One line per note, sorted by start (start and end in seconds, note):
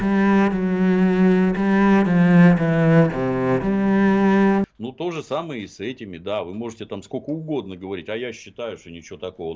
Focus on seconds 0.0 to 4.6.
0.00 0.51 G3
0.51 1.54 F#3
1.56 2.05 G3
2.05 2.57 F3
2.58 3.09 E3
3.12 3.61 C3
3.61 4.64 G3